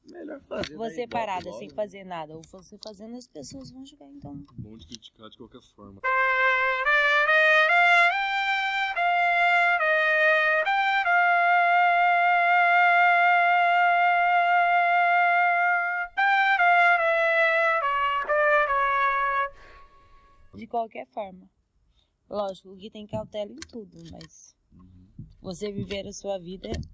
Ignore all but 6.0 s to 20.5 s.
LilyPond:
\new Staff \with { instrumentName = "trumpet" } { \time 4/4 \tempo 4 = 142 c''2 d''4 dis''4 | f''4 g''2 f''4~ | f''4 dis''2 g''4 | f''1~ |
f''1~ | f''1 | g''4 f''4 e''2 | cis''4 d''4 cis''2 | }